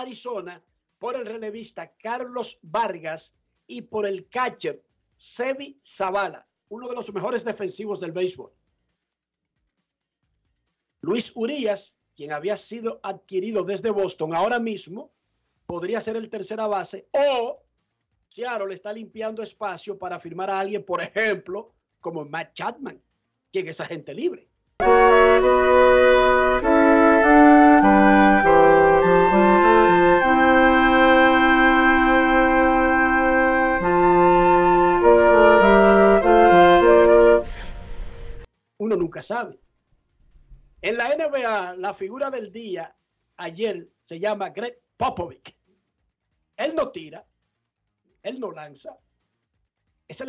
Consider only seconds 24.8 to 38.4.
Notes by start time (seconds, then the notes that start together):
24.80 A#3 F#4 C#5 F#5
25.10 E5
25.41 B3 B4 D#5
26.61 C#4 E4 A4 E5
27.22 D4 F#5
27.80 G3 B4 G5
28.41 E3 G4 C5
29.01 F3 A5
29.30 G3 F4
29.62 A3
29.88 F3
30.20 C4 E4 G5
33.79 F3 F4 A5
35.01 A#3 A#4 D5
35.31 A3
35.59 G3 G4 E5
36.20 A3 F4 C5 F5
36.50 F3
36.79 A#3 D5
37.08 A#4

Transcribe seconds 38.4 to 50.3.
Uno nunca sabe. En la NBA, la figura del día ayer se llama Greg Popovich. Él no tira, él no lanza. Es el